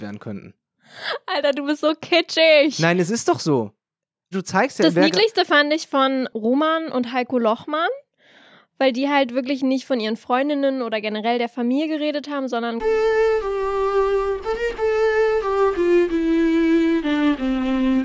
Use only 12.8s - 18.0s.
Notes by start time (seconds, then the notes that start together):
12.80 A4
13.41 G4
14.44 A4
14.57 A#4
14.77 A4
15.41 G4
15.76 F4
16.09 E4
17.03 D4
17.38 C4